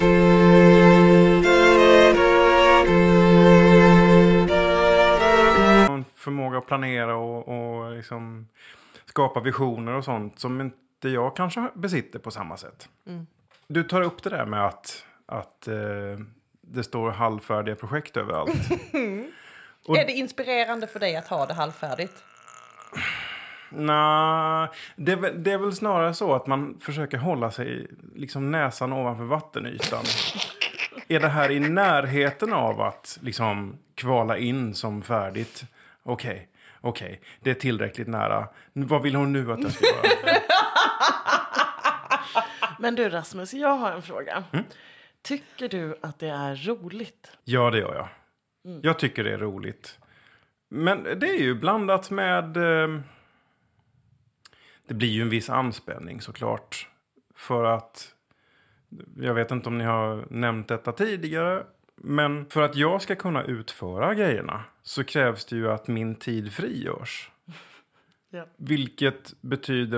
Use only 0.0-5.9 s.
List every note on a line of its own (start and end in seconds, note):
0.00 1.43 F3
0.00 5.16 F4
0.00 1.42 A4
0.00 1.42 C5
1.42 2.14 A3
1.42 2.13 C5
1.42 1.77 F5
1.77 2.12 D#5
2.13 2.87 A#3
2.13 2.84 A#4
2.13 2.85 C#5
2.85 4.48 F3
2.85 4.47 A4
2.85 4.45 C5
4.47 5.17 A#3
4.47 5.87 A#4
4.47 5.19 D5
5.16 5.53 A3
5.16 5.87 G4
5.16 5.87 E5
5.56 5.87 G3